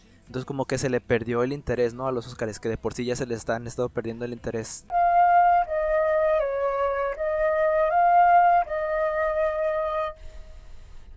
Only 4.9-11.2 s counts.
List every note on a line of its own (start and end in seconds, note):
4.90 5.65 F5
5.66 6.39 D#5
6.39 7.14 C#5
7.16 7.90 D#5
7.90 8.65 F5
8.65 10.15 D#5